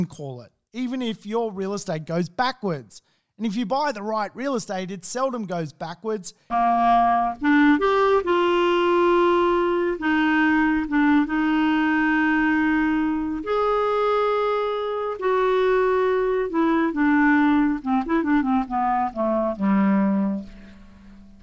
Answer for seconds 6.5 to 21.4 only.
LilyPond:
\new Staff \with { instrumentName = "clarinet" } { \time 4/4 \tempo 4 = 138 ais2 d'4 g'4 | f'1 | dis'2 d'4 dis'4~ | dis'1 |
gis'1 | fis'2. e'4 | d'2 c'8 e'8 d'8 c'8 | b4 a4 g2 | }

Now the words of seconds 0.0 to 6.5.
call it, even if your real estate goes backwards. And if you buy the right real estate, it seldom goes backwards.